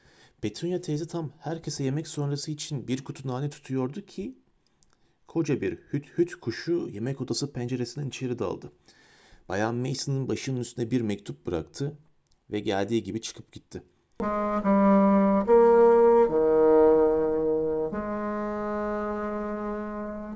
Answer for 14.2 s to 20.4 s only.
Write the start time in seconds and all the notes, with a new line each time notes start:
14.20 G#3
14.63 G3
15.46 A#3
16.28 D#3
17.91 G#3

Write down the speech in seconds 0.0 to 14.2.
Petunia teyze tam herkese yemek sonrası için bir kutu nane tutuyordu ki koca bir hüt hüt kuşu yemek odası penceresinden içeri daldı. Bayan Mason'ın başının üstüne bir mektup bıraktı ve geldiği gibi çıkıp gitti.